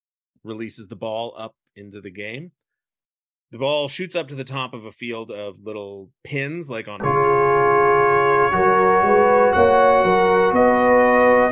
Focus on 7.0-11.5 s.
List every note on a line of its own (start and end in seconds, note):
7.00 8.52 C#3
7.00 8.51 F4
7.00 8.50 G#4
7.00 9.52 C#5
8.51 9.02 F#3
8.51 11.51 F#4
8.51 9.04 A#4
9.02 9.52 G#3
9.02 9.55 B4
9.52 10.03 A#3
9.52 10.04 C#5
9.52 10.52 F#5
10.03 10.52 F#3
10.03 10.54 A#4
10.52 11.52 B3
10.52 11.52 B4
10.52 11.52 D#5